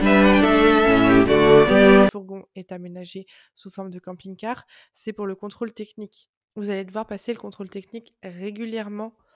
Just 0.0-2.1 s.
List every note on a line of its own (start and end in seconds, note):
0.00 0.42 G3
0.00 0.83 D4
0.00 0.41 B4
0.00 0.24 E5
0.24 0.32 F#5
0.32 0.42 G5
0.41 0.85 A3
0.41 1.03 A4
0.41 1.25 E5
0.83 1.26 A2
0.83 1.25 C#4
1.07 1.28 G4
1.26 1.68 D3
1.26 1.66 A3
1.26 1.68 F#4
1.26 2.09 D5
1.66 2.09 G3
1.66 2.07 B3
1.66 2.09 G4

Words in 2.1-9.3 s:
fourgon est aménagé sous forme de camping-car, c'est pour le contrôle technique. Vous allez devoir passer le contrôle technique régulièrement.